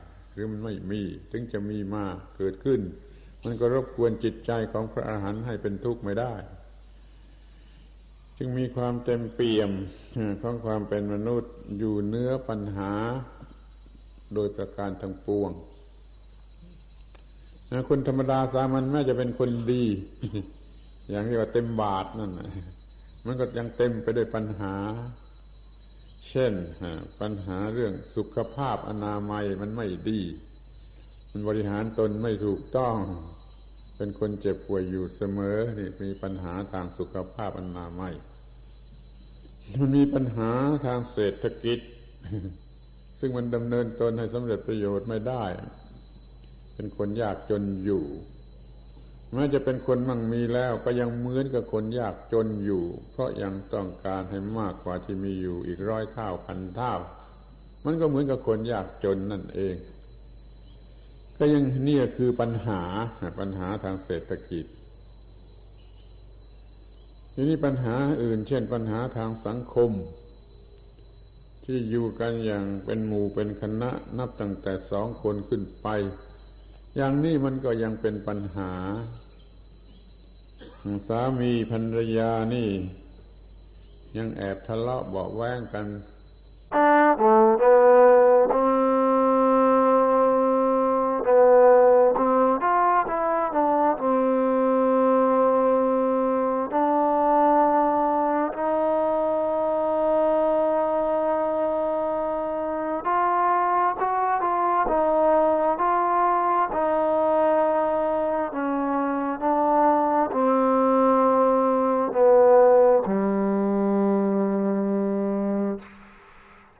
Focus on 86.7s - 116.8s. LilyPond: \new Staff \with { instrumentName = "trombone" } { \time 4/4 \tempo 4 = 66 d'8 a8 b4 c'2~ | c'4 b4 c'8 f'8 e'8 d'8 | c'2. d'4~ | d'4 dis'2.~ |
dis'2 f'4 fis'8 f'8 | dis'4 f'4 dis'2 | cis'4 d'4 c'2 | b4 g2. | }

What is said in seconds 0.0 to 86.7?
หรือมันไม่มีถึงจะมีมาเกิดขึ้นมันก็รบกวนจิตใจของพระอาหารหันต์ให้เป็นทุกข์ไม่ได้จึงมีความเต็มเปี่ยมของความเป็นมนุษย์อยู่เนื้อปัญหาโดยประการทั้งปวงคนธรรมดาสามัญแม้จะเป็นคนดีอย่างที่ว่าเต็มบาทนั่นมันก็ยังเต็มไปด้วยปัญหาเช่นปัญหาเรื่องสุขภาพอนามัยมันไม่ดีมันบริหารตนไม่ถูกต้องเป็นคนเจ็บป่วยอยู่เสมอ นี่มีปัญหาทางสุขภาพอนามัยมันมีปัญหาทางเศรษฐกิจซึ่งมันดำเนินตนให้สำเร็จประโยชน์ไม่ได้เป็นคนยากจนอยู่แม้จะเป็นคนมั่งมีแล้วก็ยังเหมือนกับคนยากจนอยู่ เพราะยังต้องการให้มากกว่าที่มีอยู่อีกร้อยเท่าพันเท่ามันก็เหมือนกับคนยากจนนั่นเองก็ยังนี่คือปัญหาปัญหาทางเศรษฐกิจทีนี้ปัญหาอื่น เช่นปัญหาทางสังคมที่อยู่กันอย่างเป็นหมู่เป็นคณะนับตั้งแต่สองคนขึ้นไปอย่างนี้มันก็ยังเป็นปัญหาสามีภรรยานี่ยังแอบทะเลาะเบาแว้งกัน